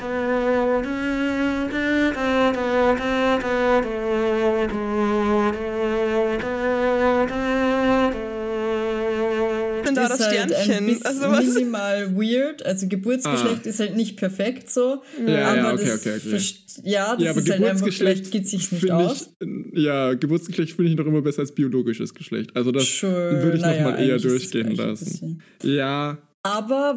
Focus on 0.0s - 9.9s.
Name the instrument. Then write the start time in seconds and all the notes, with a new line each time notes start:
cello
0.00 B3
0.84 C#4
1.71 D4
2.14 C4
2.54 B3
2.98 C4
3.41 B3
3.83 A3
4.71 G#3
5.53 A3
6.42 B3
7.29 C4
8.12 A3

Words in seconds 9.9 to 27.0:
denn da das ist halt ein Sternchen? bisschen also was? minimal weird. Also Geburtsgeschlecht Ah. ist halt nicht perfekt so. Ja, aber ja, okay, das okay, okay. Ja, das ja, aber ist halt einfach, Geburtsgeschlecht vielleicht geht sich nicht finde aus. Ich, ja, Geburtsgeschlecht finde ich noch immer besser als biologisches Geschlecht. Also das Sure, würde ich naja, noch mal eher ist durchgehen lassen. Ja, Aber